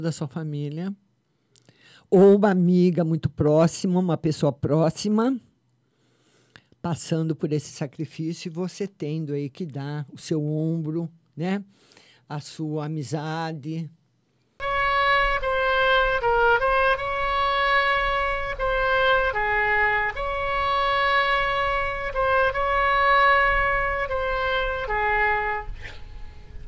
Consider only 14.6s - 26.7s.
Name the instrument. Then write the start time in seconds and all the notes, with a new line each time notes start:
oboe
14.60 C#5
15.41 C5
16.21 A#4
16.60 C5
16.97 C#5
18.58 C5
19.33 G#4
20.15 C#5
22.14 C5
22.53 C#5
24.08 C5
24.87 G#4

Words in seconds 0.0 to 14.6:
da sua família, ou uma amiga muito próxima, uma pessoa próxima, passando por esse sacrifício e você tendo aí que dar o seu ombro, né? A sua amizade,